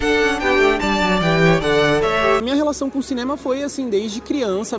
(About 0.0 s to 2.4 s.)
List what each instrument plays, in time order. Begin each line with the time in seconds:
0.00 viola D4, cello D4, violin A4 F#5
0.21 cello C#4
0.39 cello B3, violin G4 G5
0.58 cello A3
0.79 cello G3, violin D5 A5
1.01 cello F#3
1.21 cello E3, viola G4, violin G5
1.44 violin C#5
1.60 cello D3, viola A4, violin D5 F#5
2.01 cello A3, violin C#5 E5
2.21 viola G4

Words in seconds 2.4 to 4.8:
minha relação com o cinema foi assim desde criança